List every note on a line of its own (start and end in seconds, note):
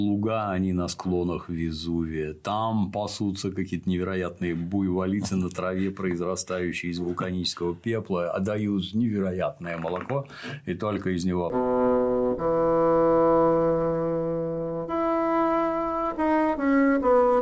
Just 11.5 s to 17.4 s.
11.50 12.35 B2
12.38 14.87 E3
14.87 16.14 E4
16.17 16.57 D#4
16.57 16.99 C#4
17.02 17.42 B3